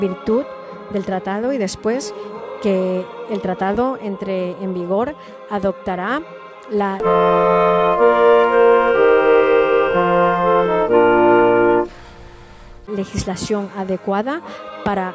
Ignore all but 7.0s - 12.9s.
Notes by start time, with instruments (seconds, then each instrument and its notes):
7.00 bassoon F3, trombone F4, clarinet A4 D#5
7.96 bassoon A#3, clarinet A#4 D5
8.49 clarinet C5
8.94 bassoon D#3, trombone G4
9.92 bassoon F3, trombone F4
10.42 clarinet A4
10.66 trombone D#4
10.86 bassoon A#2, trombone D4, clarinet F4 A#4